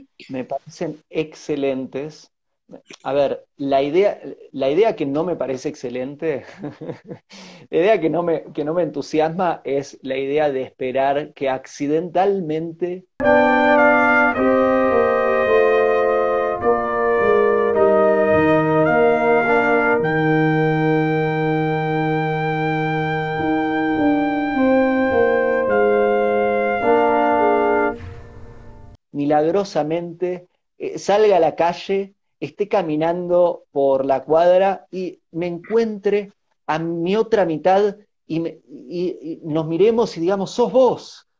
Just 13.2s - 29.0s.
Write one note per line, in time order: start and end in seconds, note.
13.20 14.36 B3
13.20 14.36 D4
13.20 14.33 D5
13.20 13.76 G5
13.76 14.33 F5
14.34 14.90 C4
14.34 15.48 G4
14.34 16.61 C5
14.34 16.60 D#5
14.90 15.45 A#3
15.45 16.58 A3
15.45 17.74 F4
16.61 17.19 A#3
16.61 24.54 A#4
16.61 17.74 D5
17.20 17.74 G#3
17.74 18.31 G3
17.74 19.44 D#4
17.74 18.85 D#5
18.33 18.87 D#3
18.85 19.99 A#3
18.85 19.98 F5
19.46 20.00 D4
19.99 23.38 D#3
19.99 26.79 D#4
19.99 25.69 G5
23.38 23.95 D#4
23.98 24.54 D4
24.54 25.10 C4
24.54 26.81 C5
25.11 25.67 A#3
25.67 26.80 G#3
25.67 27.95 F5
26.81 27.95 A#3
26.81 27.95 D4
26.81 27.38 A#4
27.38 27.95 G#4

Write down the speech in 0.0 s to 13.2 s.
Me parecen excelentes a ver, la idea, la idea que no me parece excelente, la idea que no, me, que no me entusiasma es la idea de esperar que accidentalmente,